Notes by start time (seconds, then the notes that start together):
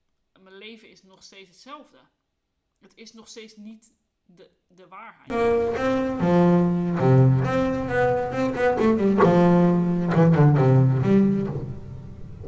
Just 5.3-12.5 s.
5.30 A#3
5.76 C4
6.20 F3
6.99 C3
7.44 C4
7.88 B3
8.31 C4
8.54 B3
8.78 A3
8.97 G3
9.23 F3
10.15 E3
10.34 D3
10.57 C3
11.02 G3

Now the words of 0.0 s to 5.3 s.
mijn leven is nog steeds hetzelfde. Het is nog steeds niet de, de waarheid.